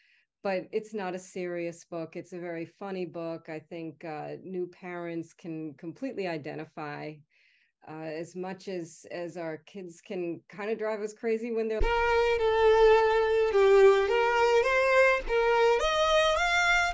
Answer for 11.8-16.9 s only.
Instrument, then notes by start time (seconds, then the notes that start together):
violin
11.82 A#4
12.38 A4
13.51 G4
14.08 A#4
14.63 C5
15.28 A#4
15.79 D#5
16.36 F5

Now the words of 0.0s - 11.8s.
but it's not a serious book. It's a very funny book. I think uh, new parents can completely identify uh, as much as as our kids can kind of drive us crazy when they're